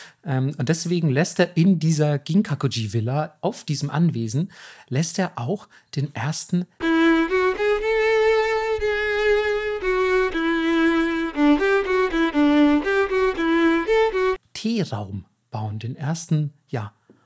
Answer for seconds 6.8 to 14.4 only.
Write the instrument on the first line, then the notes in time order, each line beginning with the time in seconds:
violin
6.82 E4
7.29 F#4
7.57 G#4
7.81 A4
8.79 G#4
9.81 F#4
10.33 E4
11.34 D4
11.59 G4
11.85 F#4
12.11 E4
12.33 D4
12.83 G4
13.09 F#4
13.37 E4
13.86 A4
14.12 F#4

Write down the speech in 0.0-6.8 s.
Ähm, und deswegen lässt er in dieser Ginkakuji-Villa auf diesem Anwesen, lässt er auch den ersten